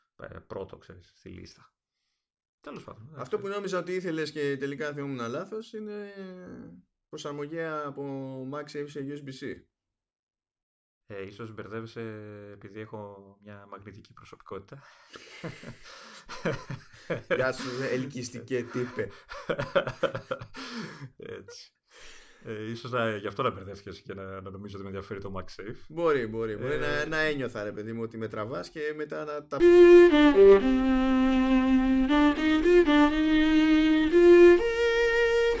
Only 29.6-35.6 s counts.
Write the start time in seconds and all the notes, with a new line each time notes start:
29.60 F4
30.10 D4
30.34 G3
30.61 C4
32.08 D4
32.37 D#4
32.63 F4
32.85 D4
33.11 D#4
34.11 F4
34.59 A#4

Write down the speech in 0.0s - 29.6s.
Ε, πρώτο, ξέρεις, στη λίστα. Τέλος πάντων. Αυτό που νόμιζα ότι ήθελες και τελικά θυμόμουν λάθος είναι προσαρμογή από MagSafe σε USB-C. Ε, ίσως μπερδεύεσαι επειδή έχω μια μαγνητική προσωπικότητα. Γεια σου, ελκυστικέ τύπε. Έτσι. Ε, ίσως να, γι' αυτό να μπερδεύτηκες και να, να νομίζω ότι με ενδιαφέρει το MagSafe. Μπορεί, μπορεί. μπορεί ε, να, να ένιωθα, ρε παιδί μου, ότι με τραβάς και μετά να τα